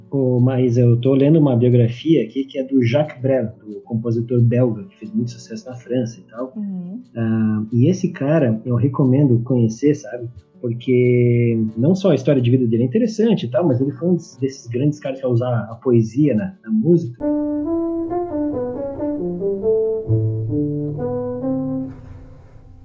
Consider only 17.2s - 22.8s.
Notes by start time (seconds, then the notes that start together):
17.20 D4
17.64 E4
18.10 F4
18.30 D4
18.52 B3
18.75 C#4
18.98 D4
19.18 F3
19.39 G3
19.61 A3
20.07 A2
20.48 D3
20.98 B3
21.41 C4